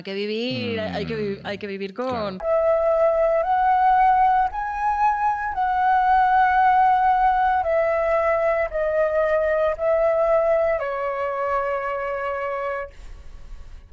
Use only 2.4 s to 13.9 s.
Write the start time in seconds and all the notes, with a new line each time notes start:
2.40 E5
3.42 F#5
4.51 G#5
5.53 F#5
7.62 E5
8.70 D#5
9.77 E5
10.79 C#5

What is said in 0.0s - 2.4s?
que vivir, hay, que vi- hay que vivir con,